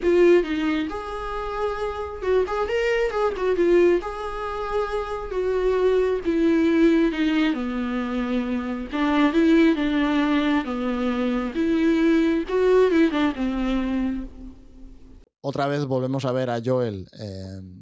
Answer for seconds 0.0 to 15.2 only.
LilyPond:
\new Staff \with { instrumentName = "viola" } { \time 4/4 \tempo 4 = 135 f'4 dis'4 gis'2~ | gis'4 fis'8 gis'8 ais'4 gis'8 fis'8 | f'4 gis'2. | fis'2 e'2 |
dis'4 b2. | d'4 e'4 d'2 | b2 e'2 | fis'4 e'8 d'8 c'2 | }